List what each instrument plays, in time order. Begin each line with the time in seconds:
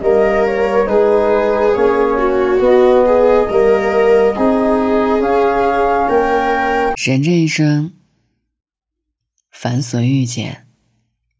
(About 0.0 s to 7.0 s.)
0.00 tuba G3, trombone A#3, viola A#4, flute D#5
0.46 flute C#5
0.86 tuba G#3, trombone D#4, viola G#4, flute B4
1.73 tuba A#3, trombone C#4, flute C#5
2.17 viola F#4
2.58 trombone B3, tuba B3, flute D#5
3.05 viola G#4
3.48 tuba G3, trombone A#3, viola A#4
4.36 tuba C4, trombone D#4, viola G#4
5.19 tuba C#4, trombone C#4, flute F5
6.08 tuba A#3, viola A#4, flute G5